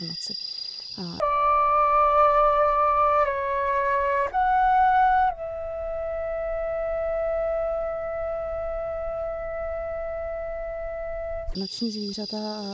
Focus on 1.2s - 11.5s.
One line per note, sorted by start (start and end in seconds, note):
1.20 3.25 D5
3.25 4.28 C#5
4.31 5.30 F#5
5.30 11.50 E5